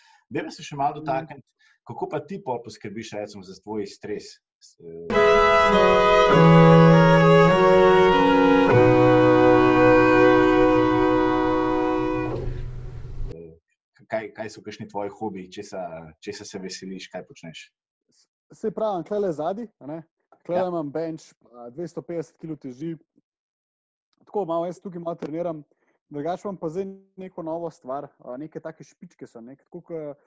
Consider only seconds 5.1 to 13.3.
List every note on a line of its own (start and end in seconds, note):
5.10 5.70 G#3
5.10 7.51 G#4
5.10 6.90 B4
5.10 5.71 E5
5.70 6.30 F#3
5.70 6.31 D#5
6.31 7.49 E3
6.31 8.11 C#5
6.91 7.20 A#4
7.20 7.50 G#4
7.49 8.68 F#3
7.49 8.12 F#4
7.49 8.70 A#4
8.12 8.72 C#4
8.12 12.32 B4
8.71 12.31 B2
8.71 12.32 D#4
8.71 12.31 F#4